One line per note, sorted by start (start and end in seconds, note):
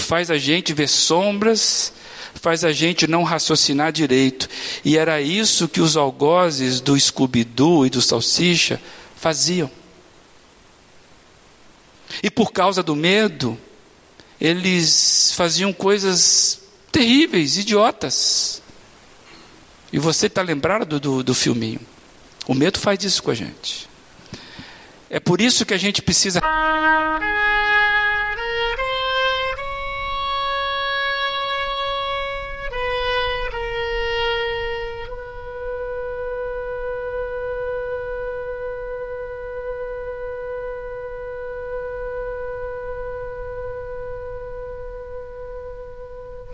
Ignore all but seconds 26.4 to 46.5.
26.41 27.20 D#4
27.20 28.37 G#4
28.37 28.76 A#4
28.77 29.56 C5
29.56 32.71 C#5
32.71 33.50 B4
33.52 35.08 A#4
35.08 46.52 B4